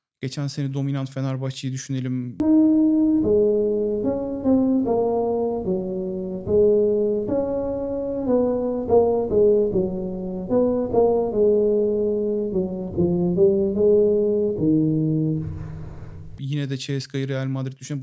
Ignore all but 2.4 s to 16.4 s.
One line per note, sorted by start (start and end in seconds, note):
2.40 3.21 D#4
3.23 4.03 G#3
4.03 4.43 C#4
4.43 4.84 C4
4.85 5.64 A#3
5.64 6.45 F#3
6.46 7.27 G#3
7.28 8.26 C#4
8.26 8.87 B3
8.88 9.28 A#3
9.29 9.70 G#3
9.72 10.49 F#3
10.49 10.90 B3
10.92 11.32 A#3
11.32 12.52 G#3
12.52 12.92 F#3
12.97 13.36 F3
13.36 13.74 G3
13.74 14.55 G#3
14.57 15.38 D#3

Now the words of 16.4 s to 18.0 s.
Yine de CSK'yı Real Madrid düşünelim.